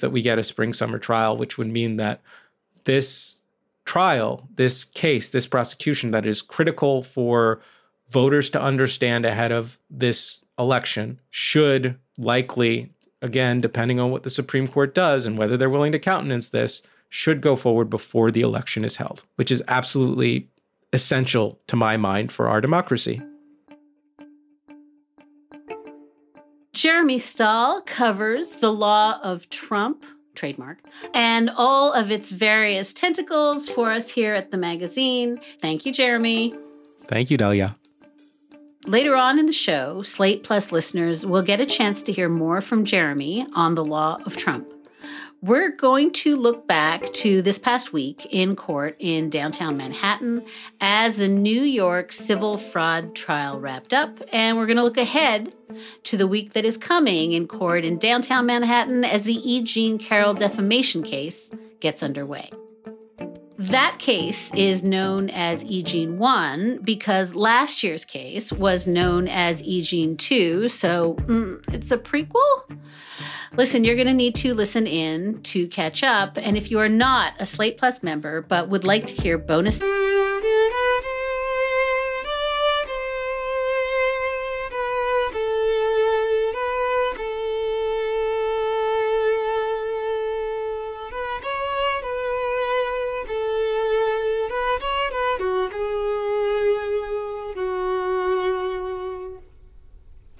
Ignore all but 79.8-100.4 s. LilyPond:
\new Staff \with { instrumentName = "violin" } { \time 4/4 \tempo 4 = 98 g'4 a'8 b'8 c''2 | d''4 c''2. | b'4 a'2 b'4 | a'1~ |
a'2~ a'8 b'8 cis''4 | b'2 a'2 | b'8 cis''8 b'8 fis'8 gis'2~ | gis'4 fis'2. | }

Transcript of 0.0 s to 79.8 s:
that we get a spring summer trial, which would mean that this trial, this case, this prosecution that is critical for voters to understand ahead of this election should likely, again, depending on what the Supreme Court does and whether they're willing to countenance this, should go forward before the election is held, which is absolutely essential to my mind for our democracy. Jeremy Stahl covers the law of Trump, trademark, and all of its various tentacles for us here at the magazine. Thank you, Jeremy. Thank you, Dahlia. Later on in the show, Slate Plus listeners will get a chance to hear more from Jeremy on the law of Trump. We're going to look back to this past week in court in downtown Manhattan as the New York civil fraud trial wrapped up, and we're going to look ahead to the week that is coming in court in downtown Manhattan as the E. Jean Carroll defamation case gets underway. That case is known as E. Jean 1 because last year's case was known as E. Jean 2, so mm, it's a prequel? Listen, you're going to need to listen in to catch up. And if you are not a Slate Plus member, but would like to hear bonus